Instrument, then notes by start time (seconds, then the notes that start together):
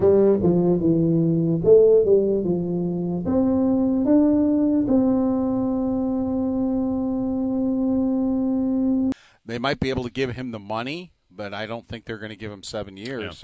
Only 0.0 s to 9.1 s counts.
tuba
0.00 G3
0.43 F3
0.80 E3
1.64 A3
2.04 G3
2.44 F3
3.25 C4
4.05 D4
4.87 C4